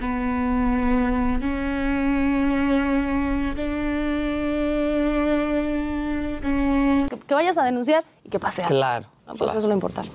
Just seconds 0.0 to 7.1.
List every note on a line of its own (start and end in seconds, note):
0.00 1.41 B3
1.41 3.55 C#4
3.56 6.41 D4
6.42 7.08 C#4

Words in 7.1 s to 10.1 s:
Que, que vayas a denunciar y que pase algo. Claro. Pues eso es lo importante.